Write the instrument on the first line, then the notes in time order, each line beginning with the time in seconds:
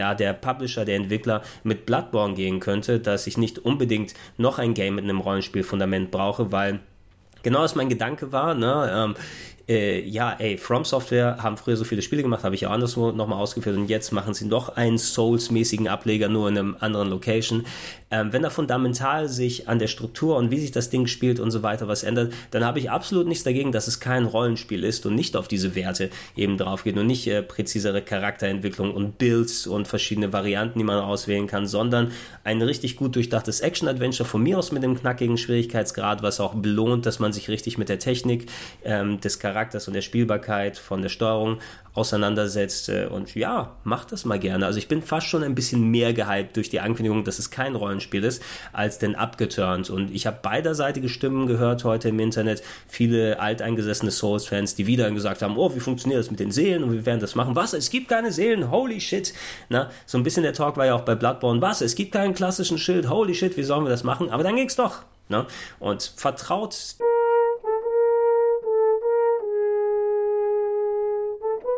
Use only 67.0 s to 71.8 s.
horn
67.00 A#4
67.63 A4
67.82 A#4
68.63 A4
69.01 A#4
69.40 G#4
71.41 A4
71.63 B4